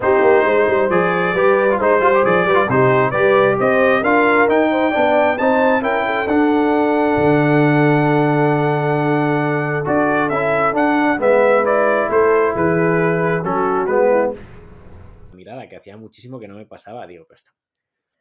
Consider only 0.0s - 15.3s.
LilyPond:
<<
  \new Staff \with { instrumentName = "trumpet" } { \time 4/4 \tempo 4 = 134 c''2 d''2 | c''4 d''4 c''4 d''4 | dis''4 f''4 g''2 | a''4 g''4 fis''2~ |
fis''1~ | fis''2 d''4 e''4 | fis''4 e''4 d''4 c''4 | b'2 a'4 b'4 | }
  \new Staff \with { instrumentName = "horn" } { \time 4/4 g'4 c''2 b'4 | c''4. b'8 g'4 b'4 | c''4 ais'4. c''8 d''4 | c''4 ais'8 a'2~ a'8~ |
a'1~ | a'1~ | a'4 b'2 a'4 | gis'2 fis'4. e'8 | }
  \new Staff \with { instrumentName = "trombone" } { \time 4/4 dis'2 gis'4 g'8. f'16 | dis'8 f'16 g'16 gis'8 g'16 f'16 dis'4 g'4~ | g'4 f'4 dis'4 d'4 | dis'4 e'4 d'2~ |
d'1~ | d'2 fis'4 e'4 | d'4 b4 e'2~ | e'2 cis'4 b4 | }
  \new Staff \with { instrumentName = "tuba" } { \time 4/4 c'8 ais8 gis8 g8 f4 g4 | gis8 g8 f8 g8 c4 g4 | c'4 d'4 dis'4 b4 | c'4 cis'4 d'2 |
d1~ | d2 d'4 cis'4 | d'4 gis2 a4 | e2 fis4 gis4 | }
>>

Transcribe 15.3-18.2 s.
mirada, que hacía muchísimo que no me pasaba. Digo, pues está.